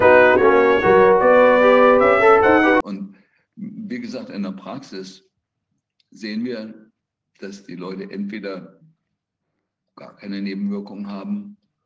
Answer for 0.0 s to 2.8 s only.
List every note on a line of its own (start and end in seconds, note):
0.00 0.38 B3
0.00 0.40 D#4
0.00 0.81 F#4
0.00 0.36 B4
0.36 0.80 A#3
0.36 0.81 C#4
0.36 1.17 C#5
0.81 1.21 F#3
0.81 1.61 F#4
0.81 1.22 A#4
1.20 2.00 B3
1.20 2.19 B4
1.20 1.99 D5
1.61 2.21 G4
1.99 2.40 C#4
1.99 2.39 E5
2.19 2.39 A4
2.19 2.61 A4
2.42 2.81 D#4
2.42 2.62 C5
2.42 2.81 F#5
2.63 2.73 G4
2.63 2.81 B4
2.74 2.81 F#4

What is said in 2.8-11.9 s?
Und wie gesagt, in der Praxis sehen wir, dass die Leute entweder gar keine Nebenwirkungen haben